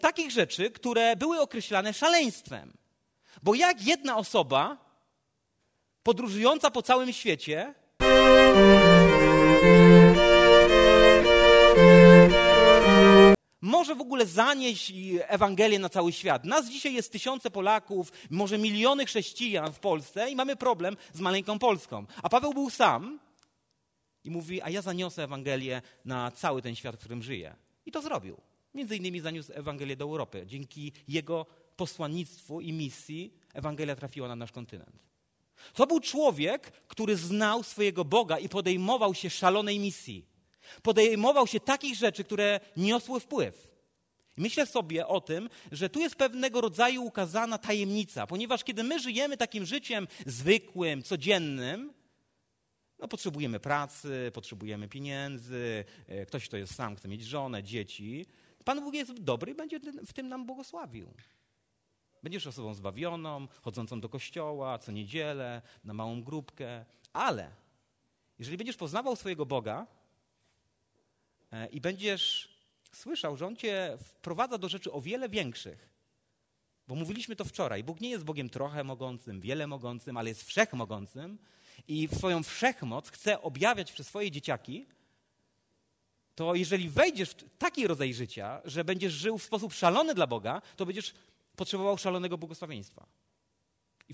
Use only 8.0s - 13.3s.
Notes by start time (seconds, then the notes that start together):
8.00 C4 G4 C5 D#5
8.52 G3 A#4 D5
8.82 F3
9.06 D#3 C5
9.61 F3 F4 A4
10.14 A#3 A#4 D5
10.67 A3 C5 D#5
11.23 A#3 A#4 D5
11.74 F3 A4 C5
12.28 A#3 A#4 D5
12.55 A3
12.80 G3 G4 D#5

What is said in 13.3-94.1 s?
może w ogóle zanieść Ewangelię na cały świat. Nas dzisiaj jest tysiące Polaków, może miliony chrześcijan w Polsce i mamy problem z maleńką Polską. A Paweł był sam i mówi, a ja zaniosę Ewangelię na cały ten świat, w którym żyję. I to zrobił. Między innymi zaniósł Ewangelię do Europy. Dzięki jego posłannictwu i misji Ewangelia trafiła na nasz kontynent. To był człowiek, który znał swojego Boga i podejmował się szalonej misji. Podejmował się takich rzeczy, które niosły wpływ. Myślę sobie o tym, że tu jest pewnego rodzaju ukazana tajemnica, ponieważ kiedy my żyjemy takim życiem zwykłym, codziennym, no, potrzebujemy pracy, potrzebujemy pieniędzy, e, ktoś, kto jest sam, chce mieć żonę, dzieci. Pan Bóg jest dobry i będzie w tym nam błogosławił. Będziesz osobą zbawioną, chodzącą do kościoła co niedzielę, na małą grupkę, ale jeżeli będziesz poznawał swojego Boga e, i będziesz słyszał, że On cię wprowadza do rzeczy o wiele większych, bo mówiliśmy to wczoraj, Bóg nie jest Bogiem trochę mogącym, wiele mogącym, ale jest wszechmogącym, i swoją wszechmoc chce objawiać przez swoje dzieciaki, to jeżeli wejdziesz w taki rodzaj życia, że będziesz żył w sposób szalony dla Boga, to będziesz potrzebował szalonego błogosławieństwa. I